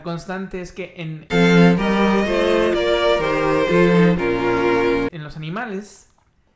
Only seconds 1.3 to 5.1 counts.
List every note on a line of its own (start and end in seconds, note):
1.30 1.77 F3
1.30 1.76 C4
1.30 1.76 A4
1.30 1.75 F5
1.76 2.25 G3
1.76 2.25 G4
1.76 2.24 A#4
1.76 2.74 D#5
2.25 2.72 A3
2.25 3.20 F4
2.25 2.74 C5
2.73 3.19 A#3
2.73 3.69 A#4
2.73 3.21 D5
3.19 3.66 D#3
3.19 3.67 G4
3.19 4.16 C5
3.67 4.17 F3
3.67 3.91 F4
3.67 4.17 A4
3.92 4.16 D#4
4.17 5.09 A#2
4.17 5.09 C#4
4.17 5.09 F4
4.17 5.09 A#4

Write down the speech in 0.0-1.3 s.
constante es que en,